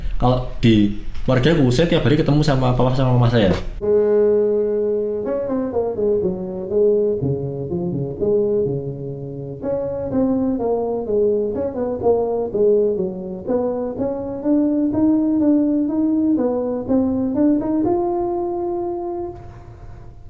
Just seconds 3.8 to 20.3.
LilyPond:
\new Staff \with { instrumentName = "tuba" } { \time 4/4 \tempo 4 = 124 gis2. cis'8 c'8 | ais8 gis8 fis4 gis4 cis4 | f8 cis8 gis4 cis2 | cis'4 c'4 ais4 gis4 |
cis'8 b8 ais4 gis4 fis4 | b4 cis'4 d'4 dis'4 | d'4 dis'4 b4 c'4 | d'8 dis'8 f'2. | }